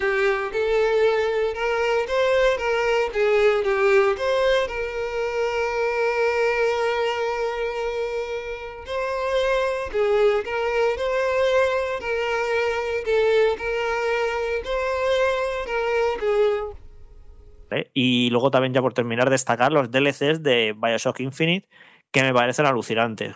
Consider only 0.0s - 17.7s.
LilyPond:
\new Staff \with { instrumentName = "violin" } { \time 4/4 \tempo 4 = 115 g'4 a'2 ais'4 | c''4 ais'4 gis'4 g'4 | c''4 ais'2.~ | ais'1~ |
ais'4 c''2 gis'4 | ais'4 c''2 ais'4~ | ais'4 a'4 ais'2 | c''2 ais'4 gis'4 | }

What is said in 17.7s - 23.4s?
¿eh? Y luego también ya por terminar destacar los DLCs de Bioshock Infinite que me parecen alucinantes.